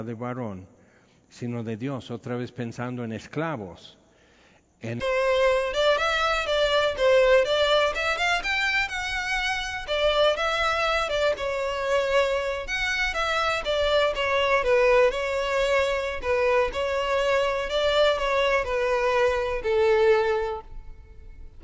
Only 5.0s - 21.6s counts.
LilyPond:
\new Staff \with { instrumentName = "violin" } { \time 4/4 \tempo 4 = 123 c''4. d''8 e''4 d''4 | c''4 d''4 e''8 f''8 g''4 | fis''2 d''4 e''4~ | e''8 d''8 cis''2~ cis''8. fis''16~ |
fis''8. e''4 d''4 cis''4 b'16~ | b'8. cis''2~ cis''16 b'4 | cis''2 d''4 cis''4 | b'2 a'2 | }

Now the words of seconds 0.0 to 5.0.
de varón, sino de Dios. Otra vez pensando en esclavos en